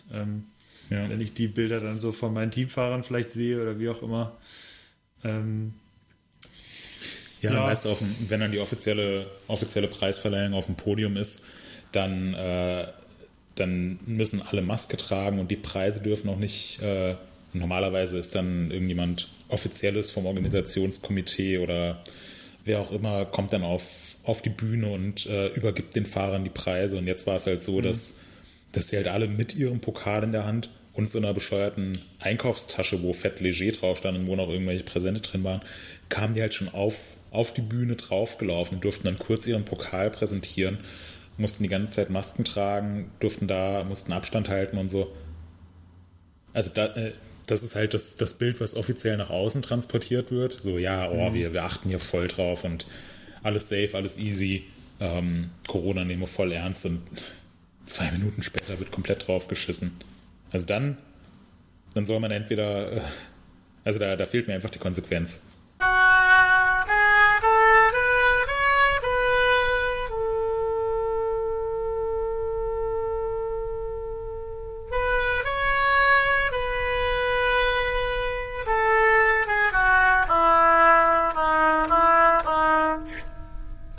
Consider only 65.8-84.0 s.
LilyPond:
\new Staff \with { instrumentName = "oboe" } { \time 4/4 \tempo 4 = 112 fis'2 gis'4 a'4 | b'4 cis''4 b'2 | a'1~ | a'1~ |
a'4 b'4 cis''2 | b'1 | a'4. gis'8 fis'4 e'4~ | e'4 dis'4 e'4 dis'4 | }